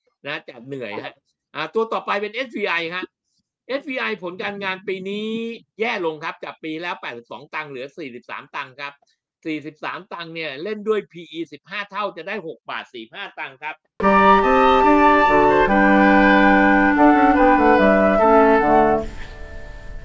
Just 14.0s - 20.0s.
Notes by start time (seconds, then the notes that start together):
14.00 G3 G4 D5 A#5
14.41 C4 D#5 A5
14.83 D4 D5
15.26 D3 F#4
15.50 C5
15.66 G3 D4 B4 G5
16.94 D4 A4 F#5
17.13 C#4
17.34 B3 B4 G5
17.57 A3 F#5
17.78 G3 E5
18.18 A3 C#4 A4
18.58 D3 A3 F#5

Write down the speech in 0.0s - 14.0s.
นะจะเหนื่อยฮะ อ่าตัวต่อไปเป็น SVI ฮะ SVI ผลการงานปีนี้ แย่ลงครับจากปีแล้ว 82 ตังค์เหลือ 43 ตังค์ครับ 43 ตังค์เนี่ยเล่นด้วย PE 15 เท่าจะได้ 6 บาท 45 ตังค์ครับ